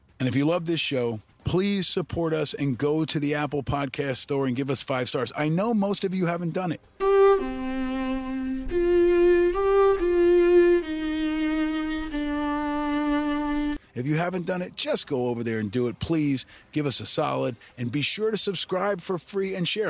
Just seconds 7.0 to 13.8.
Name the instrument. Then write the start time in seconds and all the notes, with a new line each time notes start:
viola
7.00 G4
7.38 C4
8.70 F4
9.53 G4
9.99 F4
10.82 D#4
12.11 D4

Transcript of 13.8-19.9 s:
If you haven't done it, just go over there and do it. Please give us a solid and be sure to subscribe for free and share.